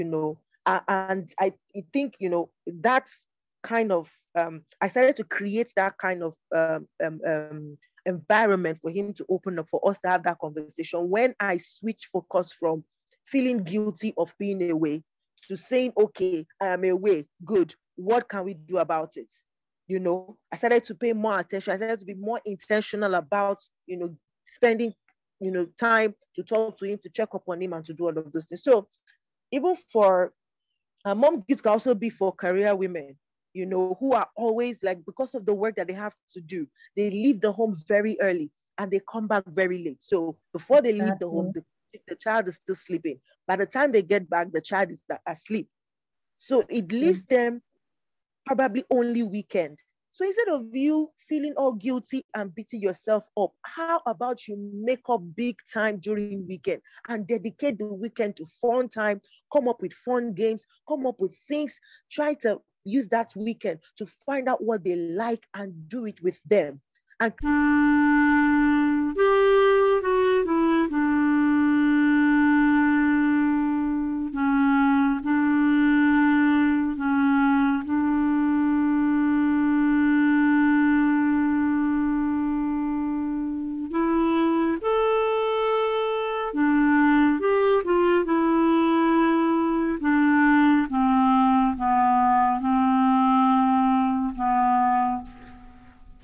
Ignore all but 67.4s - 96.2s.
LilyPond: \new Staff \with { instrumentName = "clarinet" } { \time 4/4 \tempo 4 = 69 d'2 g'4 fis'8 e'8 | d'1 | cis'4 d'2 cis'4 | d'1~ |
d'2. e'4 | a'2 d'4 g'8 f'8 | e'2 d'4 c'4 | b4 c'2 b4 | }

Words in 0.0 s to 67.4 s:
know. Uh, and I think, you know, that's kind of um, I started to create that kind of um, um, um environment for him to open up for us to have that conversation when I switch focus from feeling guilty of being away to saying, okay, I am away, good. What can we do about it? You know, I started to pay more attention. I started to be more intentional about, you know, spending, you know, time to talk to him, to check up on him, and to do all of those things. So, even for mom gifts can also be for career women you know, who are always like, because of the work that they have to do, they leave the home very early and they come back very late. So before they leave the home, the, the child is still sleeping. By the time they get back, the child is asleep. So it leaves them probably only weekend. So instead of you feeling all guilty and beating yourself up, how about you make up big time during weekend and dedicate the weekend to fun time, come up with fun games, come up with things, try to use that weekend to find out what they like and do it with them and